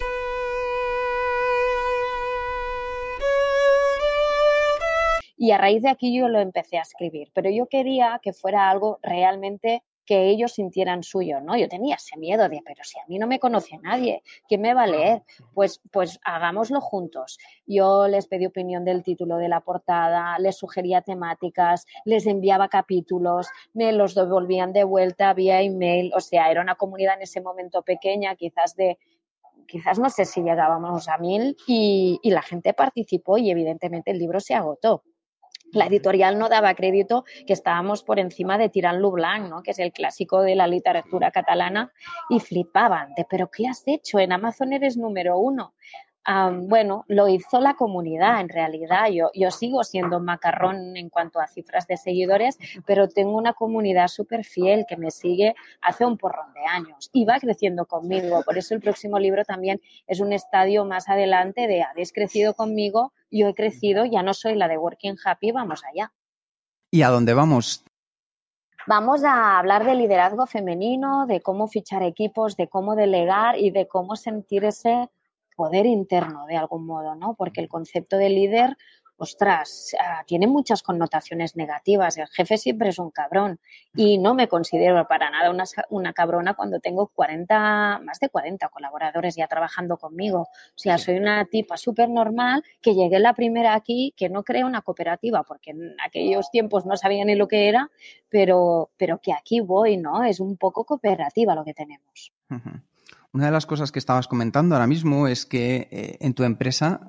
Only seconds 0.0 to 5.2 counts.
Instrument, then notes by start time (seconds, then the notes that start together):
violin
0.00 B4
3.20 C#5
3.99 D5
4.80 E5